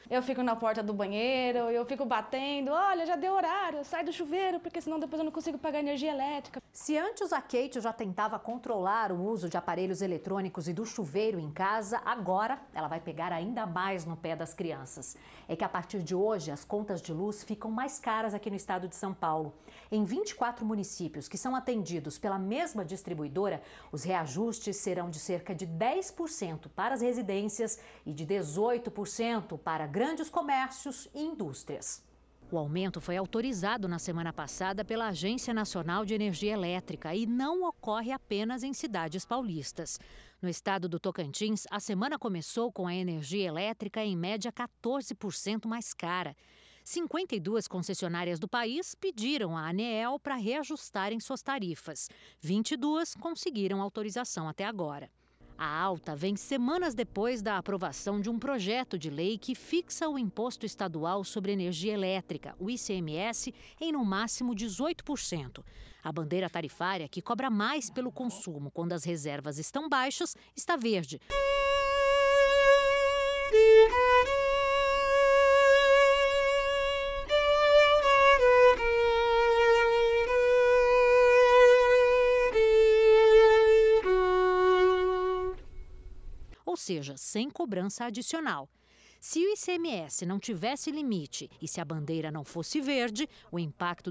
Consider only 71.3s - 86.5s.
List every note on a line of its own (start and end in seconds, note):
71.30 73.51 C#5
73.51 73.88 A4
73.90 74.25 B4
74.25 77.25 C#5
77.29 78.01 D5
78.01 78.38 C#5
78.38 78.76 B4
78.77 80.26 A#4
80.26 82.51 B4
82.53 84.03 A4
84.03 85.53 F#4